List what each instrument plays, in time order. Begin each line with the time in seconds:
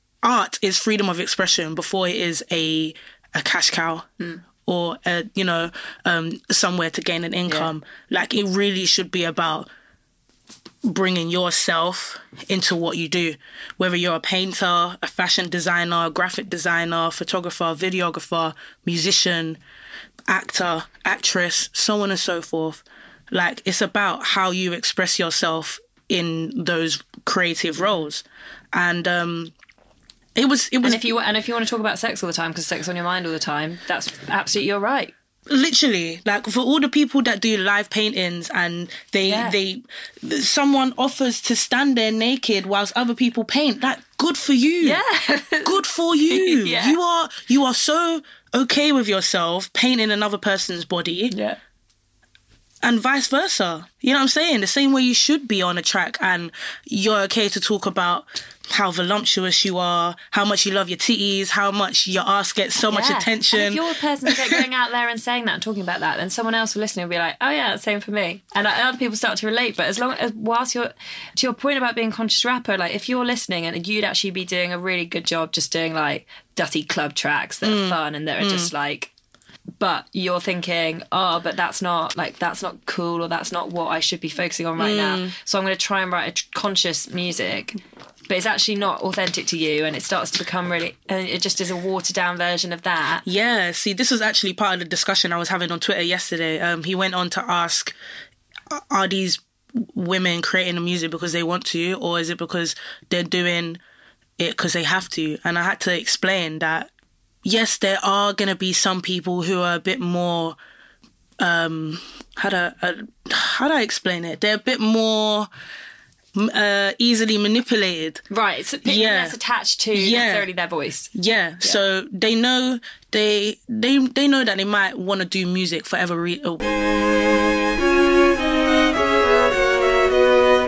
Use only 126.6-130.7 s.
126.60 cello G#3, viola D#4, violin C5 G#5
127.78 cello C#4, viola F4, violin C#5
128.35 cello C4, viola D#4, violin D#5
128.65 violin F#5
128.92 cello C#4, viola G#4, violin C#5 E5
129.23 cello B3
129.50 cello A#3, viola F#4, violin F#5
129.81 violin E5
130.10 cello B3, violin B4 D#5